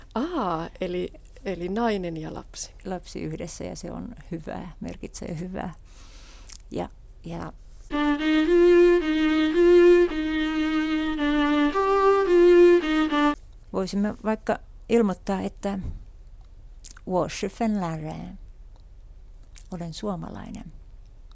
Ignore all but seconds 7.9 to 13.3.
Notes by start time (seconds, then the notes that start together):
7.91 D4
8.19 D#4
8.46 F4
9.00 D#4
9.53 F4
10.10 D#4
11.17 D4
11.73 G4
12.25 F4
12.82 D#4
13.09 D4